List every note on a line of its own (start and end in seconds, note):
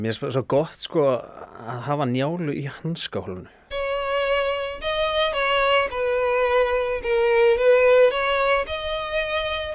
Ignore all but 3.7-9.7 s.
3.71 4.81 C#5
4.81 5.33 D#5
5.33 5.88 C#5
5.90 7.01 B4
7.03 7.57 A#4
7.57 8.10 B4
8.10 8.65 C#5
8.66 9.74 D#5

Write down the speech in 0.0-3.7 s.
mér er svo gott sko að hafa njálu í hanskahólunu.